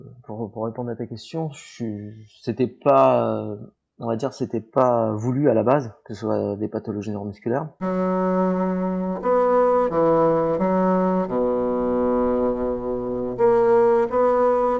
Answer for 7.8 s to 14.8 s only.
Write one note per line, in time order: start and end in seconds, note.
7.80 9.20 F#3
9.22 9.89 B3
9.89 10.58 E3
10.58 11.27 F#3
11.27 13.37 B2
13.37 14.07 A#3
14.10 14.79 B3